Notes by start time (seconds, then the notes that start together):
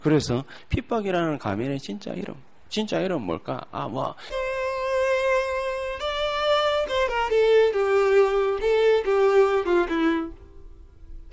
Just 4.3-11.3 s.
4.30 C5
5.99 D5
6.88 C5
7.08 A#4
7.30 A4
7.72 G4
8.60 A4
9.04 G4
9.65 F4
9.89 E4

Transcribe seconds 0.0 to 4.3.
그래서 핍박이라는 가면의 진짜 이름. 진짜 이름 뭘까? 아, 뭐,